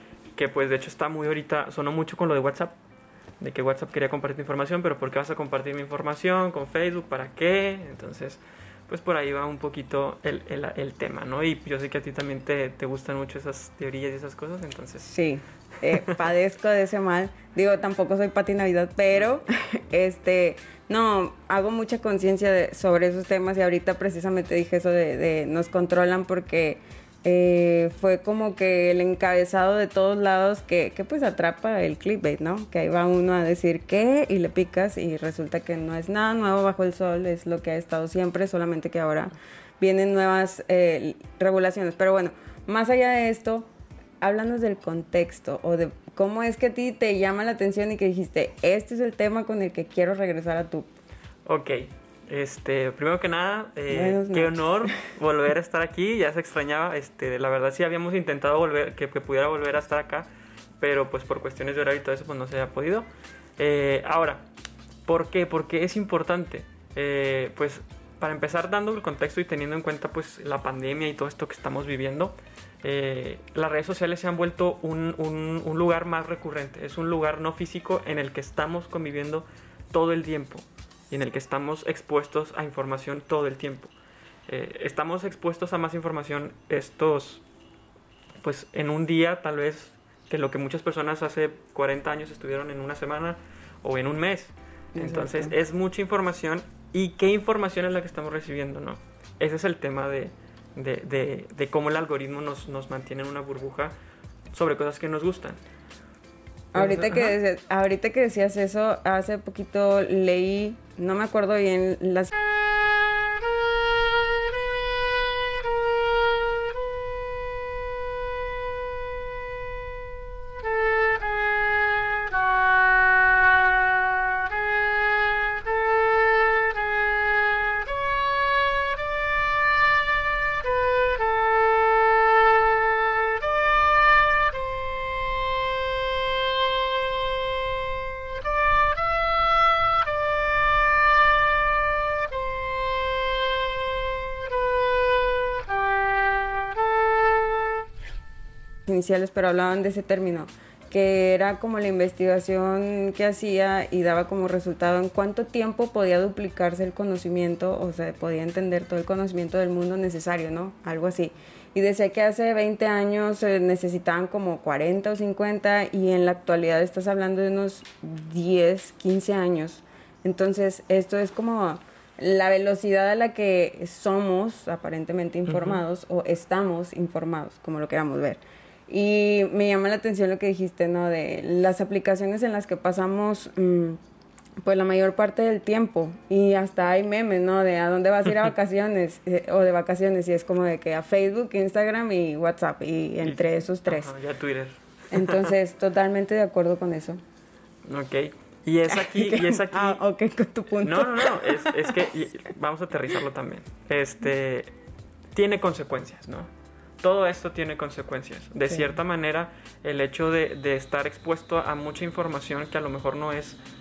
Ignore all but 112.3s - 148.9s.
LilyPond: \new Staff \with { instrumentName = "oboe" } { \time 4/4 \tempo 4 = 54 gis'4 ais'4 b'4 ais'4 | b'2.~ b'8 a'8 | gis'4 fis'2 gis'4 | a'4 gis'4 cis''4 d''4~ |
d''8 b'8 a'2 d''4 | c''2.~ c''8 d''8 | e''4 d''2 c''4~ | c''4 b'4 g'4 a'4 | }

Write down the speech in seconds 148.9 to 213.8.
iniciales, pero hablaban de ese término, que era como la investigación que hacía y daba como resultado en cuánto tiempo podía duplicarse el conocimiento, o sea, podía entender todo el conocimiento del mundo necesario, ¿no? Algo así. Y decía que hace 20 años eh, necesitaban como 40 o 50 y en la actualidad estás hablando de unos 10, 15 años. Entonces, esto es como la velocidad a la que somos aparentemente informados o estamos informados, como lo queramos ver. Y me llama la atención lo que dijiste, ¿no? De las aplicaciones en las que pasamos, mm, pues la mayor parte del tiempo. Y hasta hay memes, ¿no? De a dónde vas a ir a vacaciones eh, o de vacaciones. Y es como de que a Facebook, Instagram y WhatsApp. Y entre esos tres. Ajá, ya Twitter. Entonces, totalmente de acuerdo con eso. Ok. Y es aquí, y es aquí. Ah, ok, con tu punto. No, no, no, es, es que y- vamos a aterrizarlo también. Este tiene consecuencias, ¿no? Todo esto tiene consecuencias. De Sí. cierta manera, el hecho de, de estar expuesto a mucha información que a lo mejor no es,